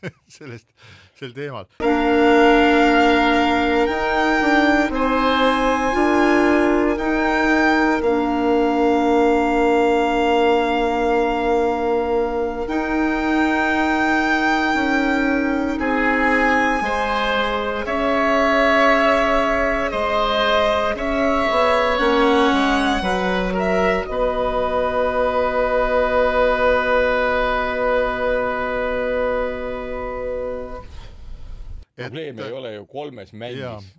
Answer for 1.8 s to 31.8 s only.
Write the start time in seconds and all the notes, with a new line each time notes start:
1.80 A#3 D4 A#4 F5
3.86 D#4 G5
4.41 D4
4.89 C4 C5 G#5
5.92 D4 F4 A#4
6.97 D#4 G5
8.01 A#3 D4 F5
12.67 D#4 G5
14.74 C#4
15.78 C4 G#4 G#5
16.80 G#3 G#4 C5
17.85 C#4 C#5 E5
19.91 G#3 C5 D#5
20.94 C#4 C#5 E5
21.50 B3
21.97 A#3 C#4 F#5
22.52 G#3
22.99 F#3 F#4 B4
23.53 A#4 E5
24.05 B3 B4 D#5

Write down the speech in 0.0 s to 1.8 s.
sellest, sel teemal.